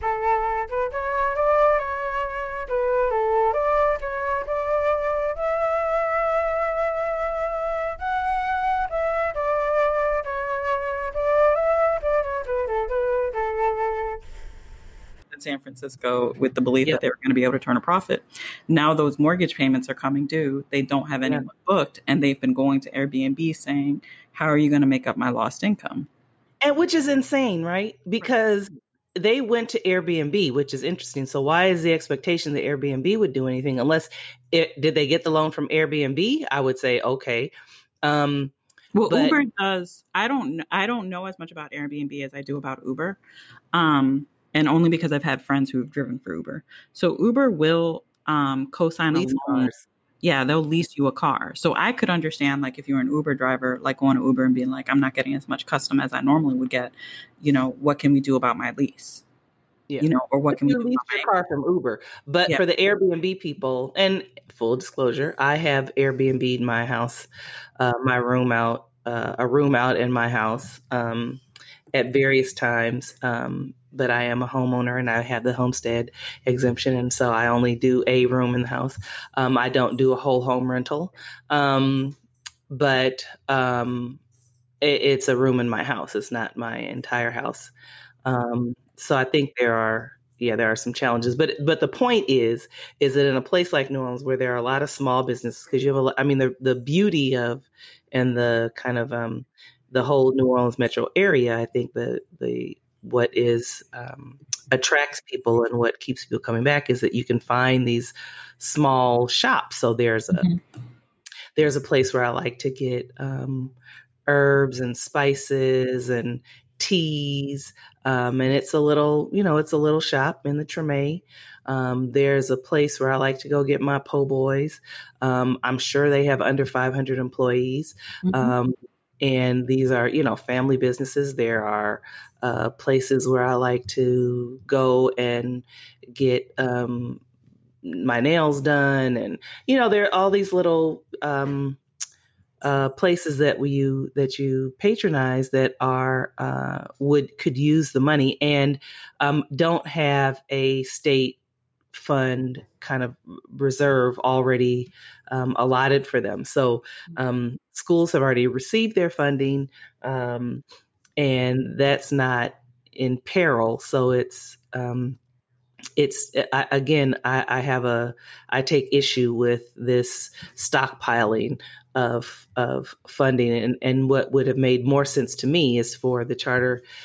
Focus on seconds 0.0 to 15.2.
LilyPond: \new Staff \with { instrumentName = "flute" } { \time 4/4 \tempo 4 = 135 a'4. b'8 cis''4 d''4 | cis''2 b'4 a'4 | d''4 cis''4 d''2 | e''1~ |
e''2 fis''2 | e''4 d''2 cis''4~ | cis''4 d''4 e''4 d''8 cis''8 | b'8 a'8 b'4 a'2 | }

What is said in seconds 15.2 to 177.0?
San Francisco with the belief that they were going to be able to turn a profit. Now those mortgage payments are coming due. They don't have anyone yeah. booked, and they've been going to Airbnb saying, "How are you going to make up my lost income?" And which is insane, right? Because they went to Airbnb, which is interesting. So why is the expectation that Airbnb would do anything unless it did they get the loan from Airbnb? I would say okay. Um, well, but, Uber does. I don't. I don't know as much about Airbnb as I do about Uber, um, and only because I've had friends who have driven for Uber. So Uber will um, co-sign a loan. Cars. Yeah, they'll lease you a car. So I could understand, like, if you're an Uber driver, like going to Uber and being like, "I'm not getting as much custom as I normally would get." You know, what can we do about my lease? Yeah. You know, or what can we lease your car from Uber? But yeah. for the Airbnb people, and full disclosure, I have Airbnb in my house, uh, my room out, uh, a room out in my house um, at various times. Um, but I am a homeowner and I have the homestead exemption, and so I only do a room in the house. Um, I don't do a whole home rental, um, but um, it, it's a room in my house. It's not my entire house. Um, so I think there are yeah there are some challenges but but the point is is that in a place like new orleans where there are a lot of small businesses because you have a i mean the the beauty of and the kind of um the whole new orleans metro area i think the the what is um, attracts people and what keeps people coming back is that you can find these small shops so there's a mm-hmm. there's a place where i like to get um, herbs and spices and teas. Um, and it's a little, you know, it's a little shop in the Treme. Um, there's a place where I like to go get my po' boys. Um, I'm sure they have under 500 employees. Mm-hmm. And these are, you know, family businesses. There are uh, places where I like to go and get um, my nails done. And, you know, there are all these little, um, uh, places that we you that you patronize that are uh, would could use the money and um, don't have a state fund kind of reserve already um, allotted for them. So um, schools have already received their funding, um, and that's not in peril. So it's um, it's I, again I, I, have a i take issue with this stockpiling of of funding and, and what would have made more sense to me is for the charter